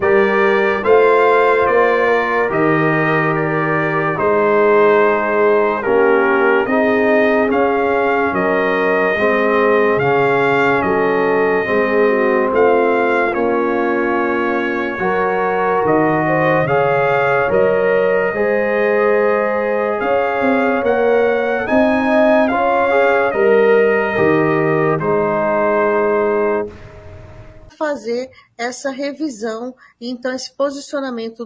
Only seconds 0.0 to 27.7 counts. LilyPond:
<<
  \new Staff \with { instrumentName = "trumpet" } { \time 4/4 \tempo 4 = 72 d''4 f''4 d''4 dis''4 | d''4 c''2 ais'4 | dis''4 f''4 dis''2 | f''4 dis''2 f''4 |
cis''2. dis''4 | f''4 dis''2. | f''4 fis''4 gis''4 f''4 | dis''2 c''2 | }
  \new Staff \with { instrumentName = "horn" } { \time 4/4 ais'4 c''4. ais'4.~ | ais'4 gis'2 g'4 | gis'2 ais'4 gis'4~ | gis'4 a'4 gis'8 fis'8 f'4~ |
f'2 ais'4. c''8 | cis''2 c''2 | cis''2 dis''4 cis''4 | ais'2 gis'2 | }
  \new Staff \with { instrumentName = "trombone" } { \time 4/4 g'4 f'2 g'4~ | g'4 dis'2 cis'4 | dis'4 cis'2 c'4 | cis'2 c'2 |
cis'2 fis'2 | gis'4 ais'4 gis'2~ | gis'4 ais'4 dis'4 f'8 gis'8 | ais'4 g'4 dis'2 | }
  \new Staff \with { instrumentName = "tuba" } { \time 4/4 g4 a4 ais4 dis4~ | dis4 gis2 ais4 | c'4 cis'4 fis4 gis4 | cis4 fis4 gis4 a4 |
ais2 fis4 dis4 | cis4 fis4 gis2 | cis'8 c'8 ais4 c'4 cis'4 | g4 dis4 gis2 | }
>>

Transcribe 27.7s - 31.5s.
fazer essa revisão. Então, esse posicionamento